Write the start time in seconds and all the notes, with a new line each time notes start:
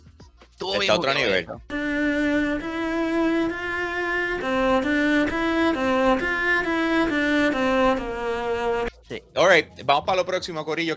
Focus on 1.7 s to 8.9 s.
1.70 D4
2.60 E4
3.50 F4
4.41 C4
4.83 D4
5.30 E4
5.74 C4
6.20 F4
6.64 E4
7.09 D4
7.52 C4
7.97 A#3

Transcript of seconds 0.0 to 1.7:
tuvo Está otro nivel.